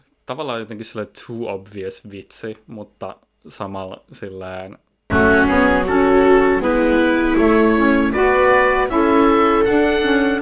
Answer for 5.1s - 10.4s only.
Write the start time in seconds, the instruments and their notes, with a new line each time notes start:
5.10 double bass F#3, saxophone A3, viola C#4, oboe F#4
5.46 saxophone B3, oboe G#4
5.85 saxophone C#4, viola F#4, oboe A4
6.59 double bass G#3, saxophone B3, viola E4, oboe B4
7.37 double bass A3, saxophone A3, oboe C#5
7.78 saxophone C#4
8.13 double bass B3, saxophone F#4, viola B4, oboe D5
8.88 double bass C#4, saxophone E4, viola A4, oboe E5
9.65 saxophone D4, double bass D4, oboe F#5
10.03 saxophone C#4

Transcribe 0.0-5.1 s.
tavallaan jotenkin sillä too obvious vitsi, mutta samalla silleen